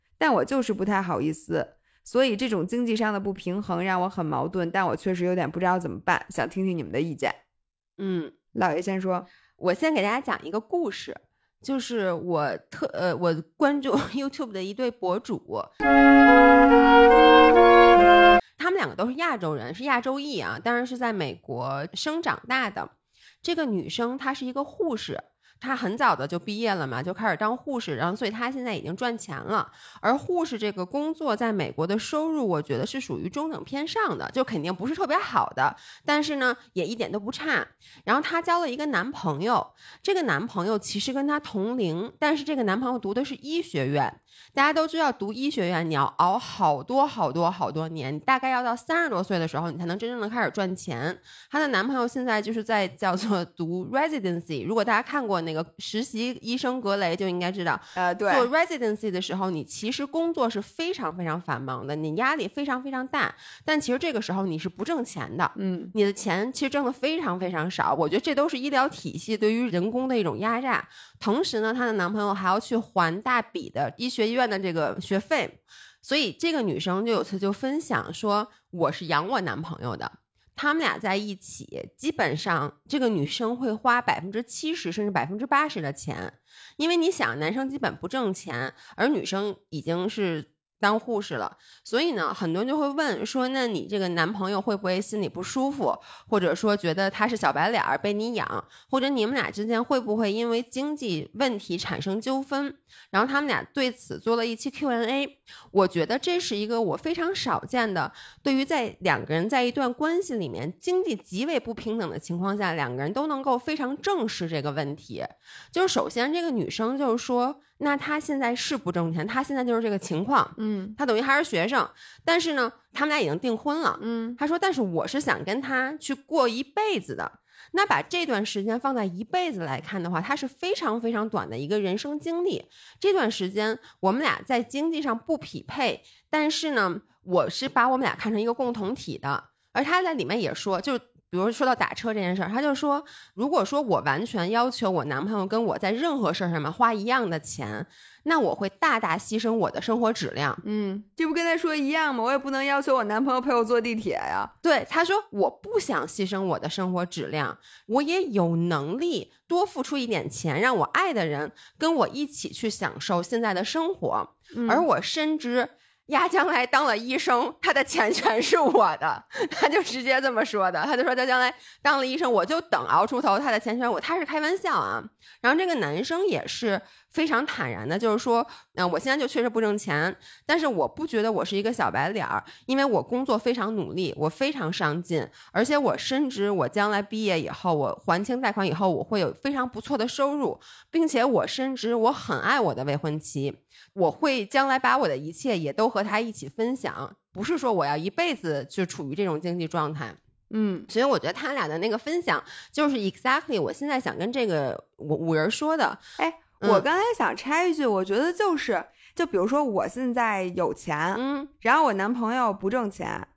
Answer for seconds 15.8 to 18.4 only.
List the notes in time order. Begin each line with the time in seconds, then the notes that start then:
15.80 C#4 G#4 F5
16.24 B3
16.68 A#3 A#4 F#5
17.09 D#4 C5
17.52 F4 C#5 F5
17.95 G#3 C5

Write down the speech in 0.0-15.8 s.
但我就是不太好意思，所以这种经济上的不平衡让我很矛盾。但我确实有点不知道怎么办，想听听你们的意见。嗯，老爷先说。我先给大家讲一个故事，就是我特呃，我关注 YouTube 的一对博主，